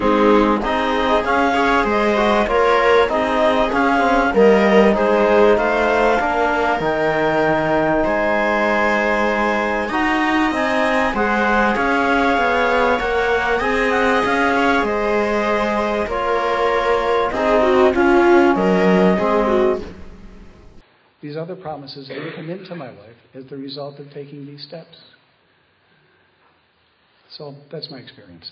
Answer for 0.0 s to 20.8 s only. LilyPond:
<<
  \new Staff \with { instrumentName = "clarinet" } { \time 4/4 \tempo 4 = 97 gis'4 dis''4 f''4 dis''4 | cis''4 dis''4 f''4 dis''4 | c''4 f''2 g''4~ | g''4 gis''2. |
ais''4 gis''4 fis''4 f''4~ | f''4 fis''4 gis''8 fis''8 f''4 | dis''2 cis''2 | dis''4 f''4 dis''2 | }
  \new Staff \with { instrumentName = "viola" } { \time 4/4 dis'4 gis'4. cis''8 c''4 | ais'4 gis'2 ais'4 | gis'4 c''4 ais'2~ | ais'4 c''2. |
dis''2 c''4 cis''4~ | cis''2 dis''4. cis''8 | c''2 ais'2 | gis'8 fis'8 f'4 ais'4 gis'8 fis'8 | }
  \new Staff \with { instrumentName = "trombone" } { \time 4/4 c'4 dis'4 cis'8 gis'4 fis'8 | f'4 dis'4 cis'8 c'8 ais4 | dis'2 d'4 dis'4~ | dis'1 |
fis'4 dis'4 gis'2~ | gis'4 ais'4 gis'2~ | gis'2 f'2 | dis'4 cis'2 c'4 | }
  \new Staff \with { instrumentName = "cello" } { \time 4/4 gis4 c'4 cis'4 gis4 | ais4 c'4 cis'4 g4 | gis4 a4 ais4 dis4~ | dis4 gis2. |
dis'4 c'4 gis4 cis'4 | b4 ais4 c'4 cis'4 | gis2 ais2 | c'4 cis'4 fis4 gis4 | }
>>